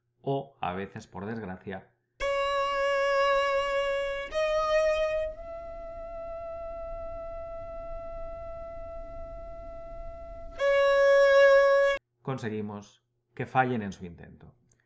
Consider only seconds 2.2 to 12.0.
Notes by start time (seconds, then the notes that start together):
2.20 C#5
4.31 D#5
5.36 E5
10.58 C#5